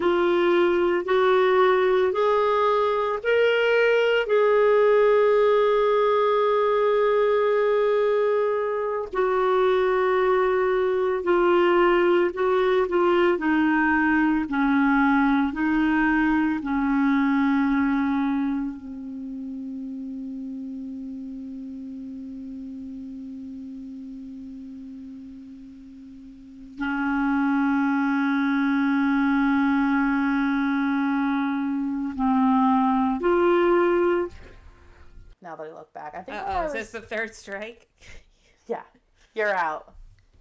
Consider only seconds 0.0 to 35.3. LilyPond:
\new Staff \with { instrumentName = "clarinet" } { \time 4/4 \tempo 4 = 56 f'4 fis'4 gis'4 ais'4 | gis'1~ | gis'8 fis'2 f'4 fis'8 | f'8 dis'4 cis'4 dis'4 cis'8~ |
cis'4. c'2~ c'8~ | c'1~ | c'4 cis'2.~ | cis'2 c'4 f'4 | }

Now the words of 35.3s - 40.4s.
now that I look back. I think Uh oh, is was- this the third strike? yeah. You're out.